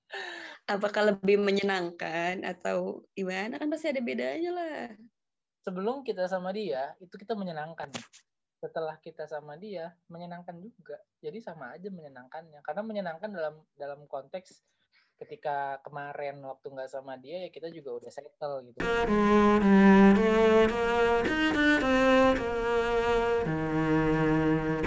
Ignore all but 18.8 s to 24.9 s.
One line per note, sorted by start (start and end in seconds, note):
18.80 19.07 A#3
19.07 19.61 G#3
19.61 20.15 G3
20.15 20.69 A3
20.69 21.24 A#3
21.27 21.54 D#4
21.54 21.81 D4
21.81 22.36 C4
22.36 23.45 A#3
23.45 24.83 D#3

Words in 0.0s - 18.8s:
apakah lebih menyenangkan atau gimana kan pasti ada bedanya lah sebelum kita sama dia itu kita menyenangkan setelah kita sama dia menyenangkan juga jadi sama aja menyenangkannya karena menyenangkan dalam dalam konteks ketika kemarin waktu nggak sama dia ya kita juga udah settle gitu.